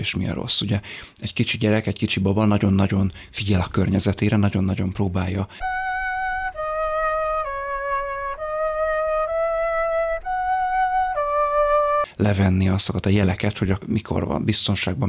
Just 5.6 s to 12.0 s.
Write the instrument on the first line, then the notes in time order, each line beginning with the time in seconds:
flute
5.60 F#5
6.54 D#5
7.43 C#5
8.37 D#5
9.27 E5
10.23 F#5
11.15 D5